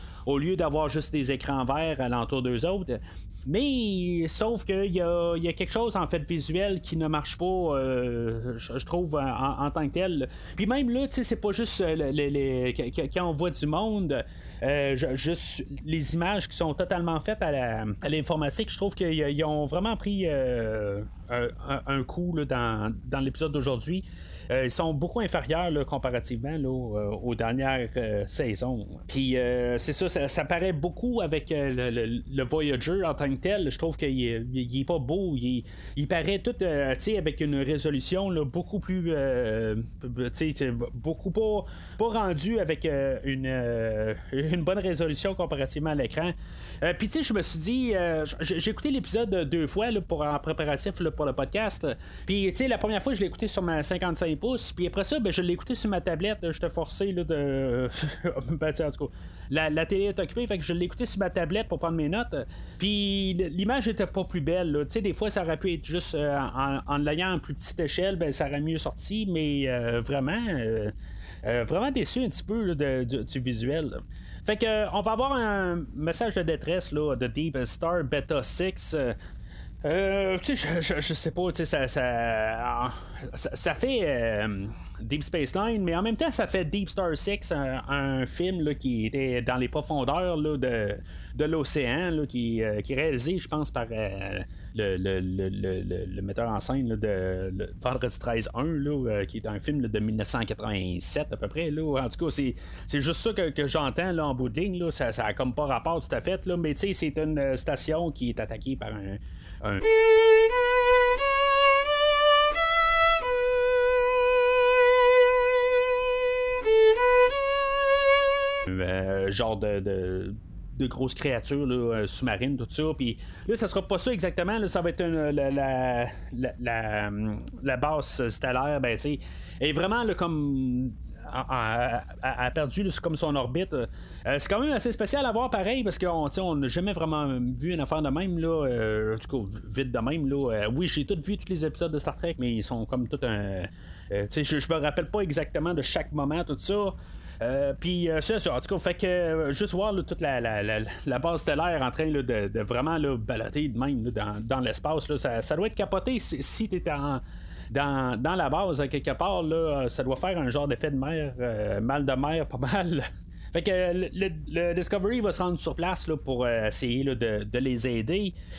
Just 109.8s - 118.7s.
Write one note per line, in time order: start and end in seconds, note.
109.82 110.48 A4
110.48 111.17 B4
111.18 111.85 C#5
111.85 112.53 D5
112.54 113.21 E5
113.21 116.62 B4
116.64 116.96 A4
116.96 117.30 B4
117.30 118.66 C#5